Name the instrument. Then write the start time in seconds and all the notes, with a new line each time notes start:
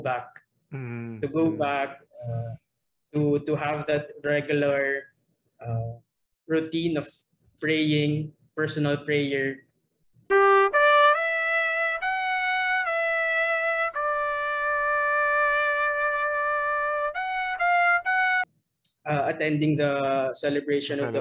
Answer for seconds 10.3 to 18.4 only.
trumpet
10.30 G4
10.72 D5
11.14 E5
12.01 F#5
12.85 E5
13.94 D5
17.14 F#5
17.59 F5
18.04 F#5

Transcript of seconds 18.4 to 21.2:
uh, attending the celebration, of the